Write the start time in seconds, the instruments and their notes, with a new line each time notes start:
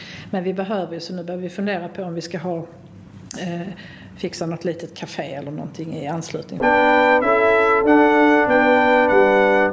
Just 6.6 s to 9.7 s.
6.60 tuba B3, trombone D4, horn B4, trumpet G5
7.21 tuba C#4, trombone E4, horn A4, trumpet E5
7.83 tuba D4, trombone D4, trumpet F#5
8.47 tuba B3, horn B4, trumpet G5
9.08 tuba G3, trumpet F#5